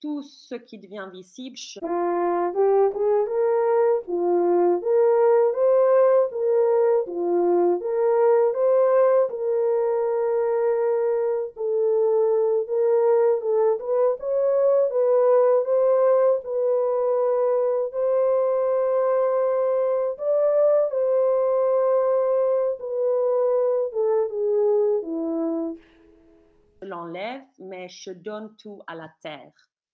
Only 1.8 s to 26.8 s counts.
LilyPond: \new Staff \with { instrumentName = "horn" } { \time 4/4 \tempo 4 = 80 f'4 g'8 gis'8 ais'4 f'4 | ais'4 c''4 ais'4 f'4 | ais'4 c''4 ais'2~ | ais'4 a'4. ais'4 a'8 |
b'8 cis''4 b'4 c''4 b'8~ | b'4. c''2~ c''8~ | c''8 d''4 c''2~ c''8 | b'4. a'8 gis'4 e'4 | }